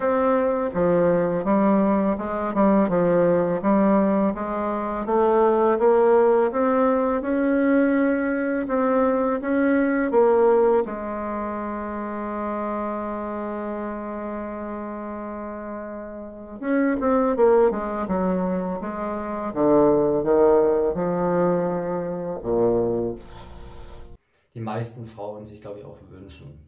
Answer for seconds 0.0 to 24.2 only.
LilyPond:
\new Staff \with { instrumentName = "bassoon" } { \time 4/4 \tempo 4 = 83 c'4 f4 g4 gis8 g8 | f4 g4 gis4 a4 | ais4 c'4 cis'2 | c'4 cis'4 ais4 gis4~ |
gis1~ | gis2. cis'8 c'8 | ais8 gis8 fis4 gis4 d4 | dis4 f2 ais,4 | }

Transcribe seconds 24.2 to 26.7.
die meisten Frauen sich, glaube ich, auch wünschen.